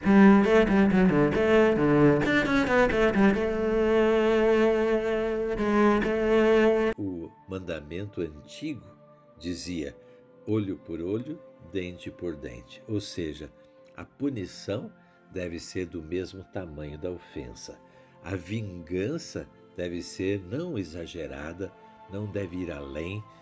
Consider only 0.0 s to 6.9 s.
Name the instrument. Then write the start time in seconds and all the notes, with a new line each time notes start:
cello
0.04 G3
0.44 A3
0.68 G3
0.91 F#3
1.09 D3
1.35 A3
1.76 D3
2.25 D4
2.46 C#4
2.67 B3
2.91 A3
3.14 G3
3.34 A3
5.57 G#3
6.03 A3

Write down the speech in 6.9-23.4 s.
o mandamento antigo dizia olho por olho, dente por dente, ou seja, a punição deve ser do mesmo tamanho da ofensa. A vingança deve ser não exagerada, não deve ir além